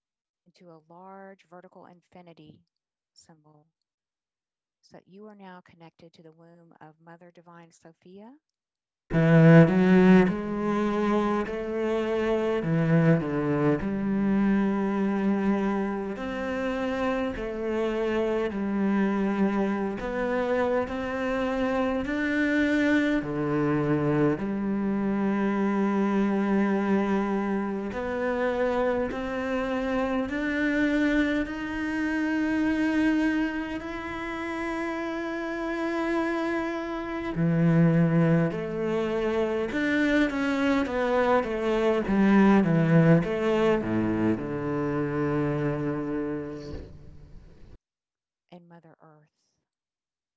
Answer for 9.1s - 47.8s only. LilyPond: \new Staff \with { instrumentName = "cello" } { \time 4/4 \tempo 4 = 51 e8 fis8 gis4 a4 e8 d8 | g2 c'4 a4 | g4~ g16 b8. c'4 d'4 | d4 g2. |
b4 c'4 d'4 dis'4~ | dis'4 e'2. | e4 a4 d'8 cis'8 b8 a8 | g8 e8 a8 a,8 d2 | }